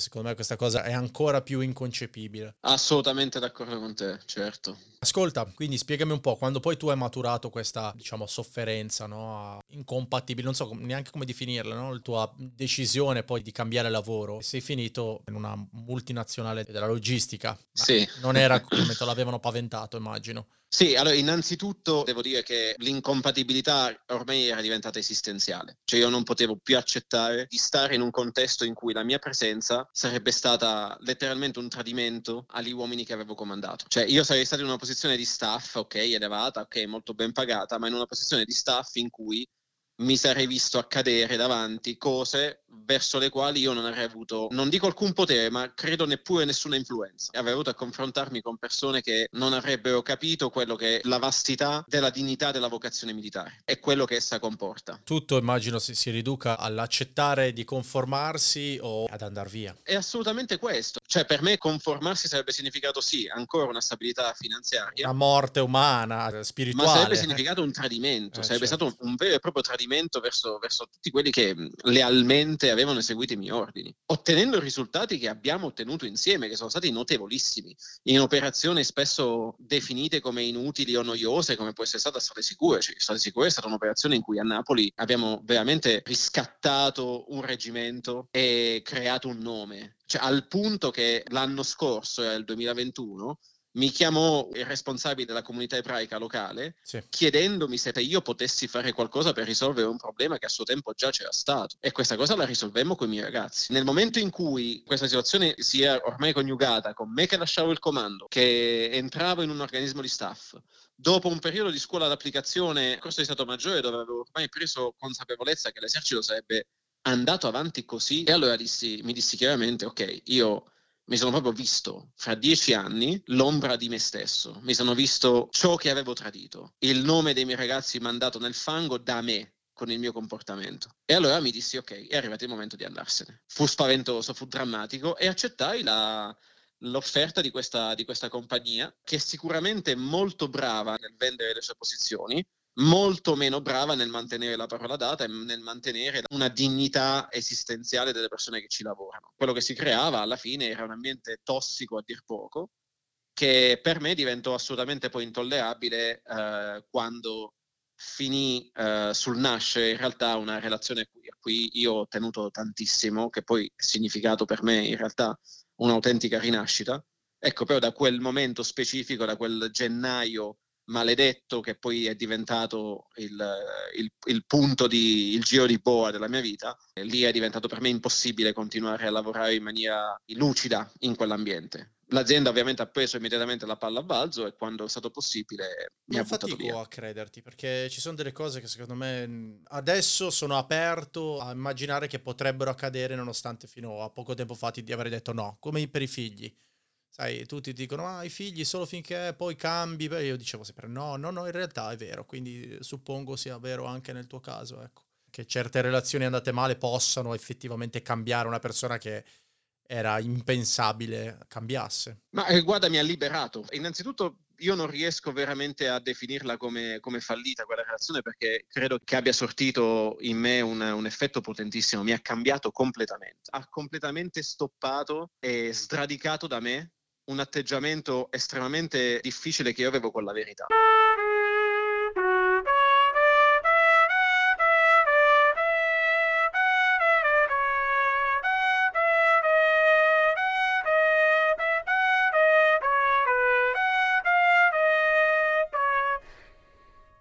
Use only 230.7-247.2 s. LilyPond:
\new Staff \with { instrumentName = "trumpet" } { \time 4/4 \tempo 4 = 124 a'4 gis'2 fis'4 | cis''4 d''4 e''4 fis''4 | e''4 d''4 e''2 | fis''4 e''8 d''8 cis''2 |
fis''4 e''4 dis''2 | fis''4 dis''4. e''8 fis''4 | dis''4 cis''4 b'4 fis''4 | f''4 dis''2 cis''4 | }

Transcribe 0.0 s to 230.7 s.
secondo me questa cosa è ancora più inconcepibile. Assolutamente d'accordo con te, certo. Ascolta, quindi spiegami un po', quando poi tu hai maturato questa, diciamo, sofferenza, no? Incompatibile, non so neanche come definirla, no? La tua decisione poi di cambiare lavoro. Sei finito in una multinazionale della logistica. Sì. Non era come te l'avevano paventato, immagino. Sì, allora innanzitutto devo dire che l'incompatibilità ormai era diventata esistenziale, cioè io non potevo più accettare di stare in un contesto in cui la mia presenza sarebbe stata letteralmente un tradimento agli uomini che avevo comandato. Cioè io sarei stato in una posizione di staff, ok, elevata, ok, molto ben pagata, ma in una posizione di staff in cui mi sarei visto accadere davanti cose verso le quali io non avrei avuto, non dico alcun potere, ma credo neppure nessuna influenza. Avrei avuto a confrontarmi con persone che non avrebbero capito quello che è la vastità della dignità della vocazione militare e quello che essa comporta. Tutto immagino si, si riduca all'accettare di conformarsi o ad andare via. È assolutamente questo. Cioè per me conformarsi sarebbe significato sì, ancora una stabilità finanziaria. Una morte umana, spirituale. Ma sarebbe significato un tradimento, eh, sarebbe certo. stato un, un vero e proprio tradimento tradimento verso, verso tutti quelli che lealmente avevano eseguito i miei ordini, ottenendo risultati che abbiamo ottenuto insieme, che sono stati notevolissimi, in operazioni spesso definite come inutili o noiose, come può essere stata Strade Sicure. Cioè, Strade Sicure è stata un'operazione in cui a Napoli abbiamo veramente riscattato un reggimento e creato un nome. Cioè, al punto che l'anno scorso, era il 2021, mi chiamò il responsabile della comunità ebraica locale sì. chiedendomi se io potessi fare qualcosa per risolvere un problema che a suo tempo già c'era stato e questa cosa la risolvemmo con i miei ragazzi. Nel momento in cui questa situazione si è ormai coniugata con me che lasciavo il comando, che entravo in un organismo di staff, dopo un periodo di scuola d'applicazione, corso di Stato Maggiore dove avevo ormai preso consapevolezza che l'esercito sarebbe andato avanti così e allora dissi, mi dissi chiaramente, ok, io mi sono proprio visto fra dieci anni l'ombra di me stesso, mi sono visto ciò che avevo tradito, il nome dei miei ragazzi mandato nel fango da me con il mio comportamento. E allora mi dissi, ok, è arrivato il momento di andarsene. Fu spaventoso, fu drammatico e accettai la, l'offerta di questa, di questa compagnia, che è sicuramente molto brava nel vendere le sue posizioni, molto meno brava nel mantenere la parola data e nel mantenere una dignità esistenziale delle persone che ci lavorano. Quello che si creava alla fine era un ambiente tossico a dir poco, che per me diventò assolutamente poi intollerabile eh, quando finì eh, sul nascere in realtà una relazione a cui, io ho tenuto tantissimo, che poi è significato per me in realtà un'autentica rinascita. Ecco, però da quel momento specifico, da quel gennaio maledetto che poi è diventato il, il, il, punto di il giro di boa della mia vita, lì è diventato per me impossibile continuare a lavorare in maniera lucida in quell'ambiente. L'azienda ovviamente ha preso immediatamente la palla a balzo e quando è stato possibile mi non ha buttato via. a crederti perché ci sono delle cose che secondo me adesso sono aperto a immaginare che potrebbero accadere nonostante fino a poco tempo fa ti avrei detto no, come per i figli sai, tutti dicono, ah, i figli solo finché poi cambi, Beh, io dicevo sempre, no, no, no, in realtà è vero, quindi suppongo sia vero anche nel tuo caso, ecco, che certe relazioni andate male possano effettivamente cambiare una persona che era impensabile cambiasse. Ma eh, guarda, mi ha liberato. Innanzitutto io non riesco veramente a definirla come, come, fallita quella relazione perché credo che abbia sortito in me un, un, effetto potentissimo, mi ha cambiato completamente, ha completamente stoppato e sradicato da me un atteggiamento estremamente difficile che io avevo con la verità.